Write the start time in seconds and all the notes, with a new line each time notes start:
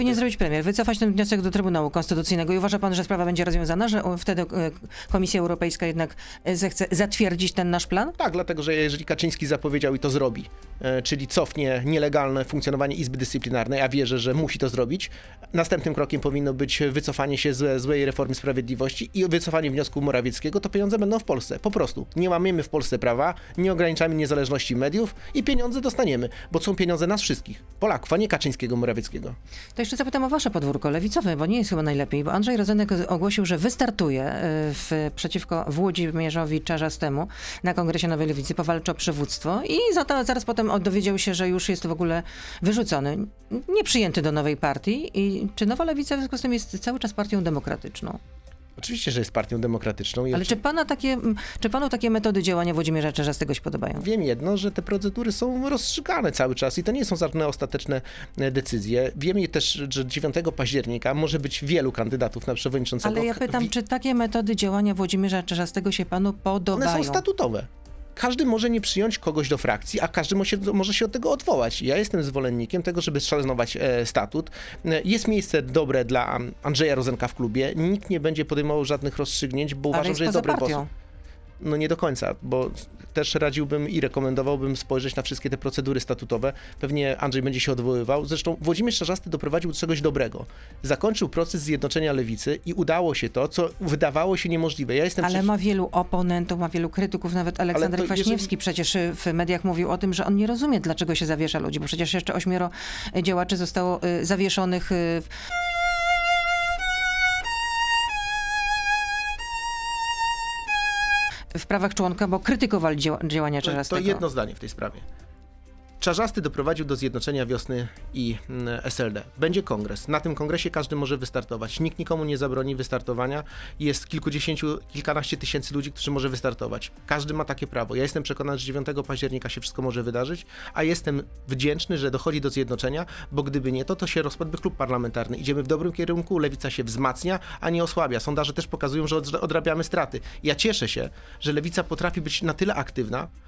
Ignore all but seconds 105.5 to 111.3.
105.50 F5
106.78 F#5
107.44 A#5
108.08 G#5
109.38 A#5
110.67 G#5